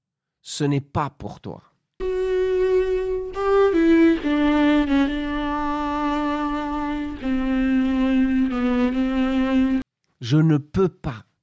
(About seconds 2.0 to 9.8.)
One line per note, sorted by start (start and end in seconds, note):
2.00 3.31 F#4
3.34 3.73 G4
3.73 4.17 E4
4.23 4.87 D4
4.87 5.07 C#4
5.07 7.17 D4
7.21 8.51 C4
8.51 8.92 B3
8.92 9.81 C4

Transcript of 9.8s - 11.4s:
Je ne peux pas